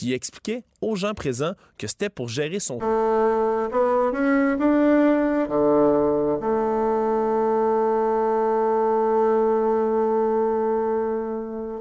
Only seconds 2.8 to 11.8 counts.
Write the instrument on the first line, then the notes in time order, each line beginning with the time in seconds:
bassoon
2.80 A3
3.71 B3
4.12 C#4
4.58 D4
5.48 D3
6.40 A3